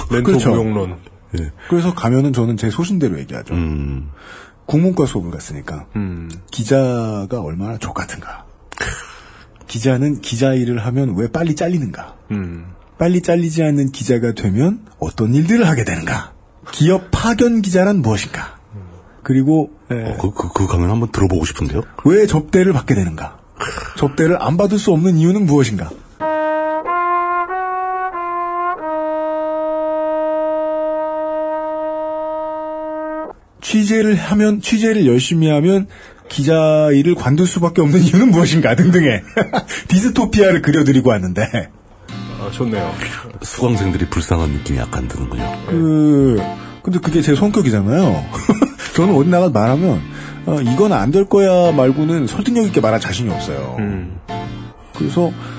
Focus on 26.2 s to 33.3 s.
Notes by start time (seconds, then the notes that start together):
26.20 D#4
26.86 F4
27.48 F#4
28.12 F4
28.77 D#4